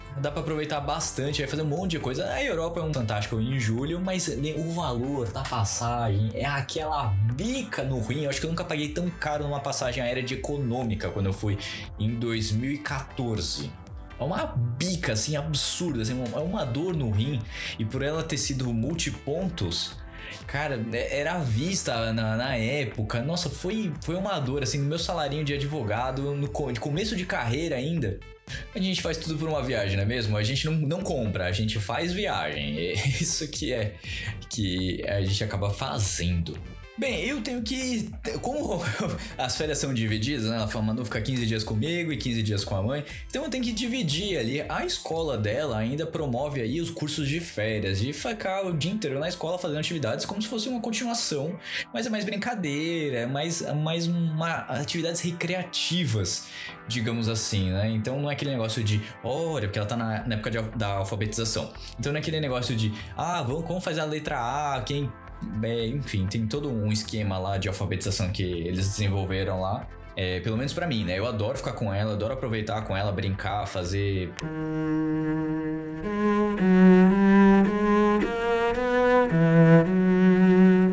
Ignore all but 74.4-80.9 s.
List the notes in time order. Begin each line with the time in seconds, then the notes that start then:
74.41 D#3
76.03 G#3
76.60 F#3
77.10 G3
77.67 G#3
78.23 A#3
78.75 B3
79.30 E3
79.85 F#3